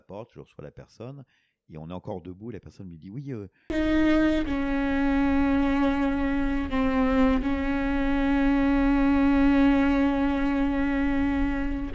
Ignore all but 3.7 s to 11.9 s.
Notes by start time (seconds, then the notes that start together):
3.70 D#4
4.45 C#4
6.70 C4
7.42 C#4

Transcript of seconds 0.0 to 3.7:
porte, je reçois la personne, et on est encore debout. La personne me dit Oui, euh,